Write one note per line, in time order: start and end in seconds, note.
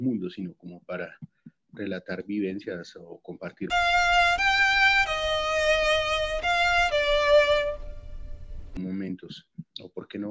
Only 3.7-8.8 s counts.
3.70 4.38 F5
4.38 5.05 G5
5.05 6.42 D#5
6.42 6.90 F5
6.90 7.76 D5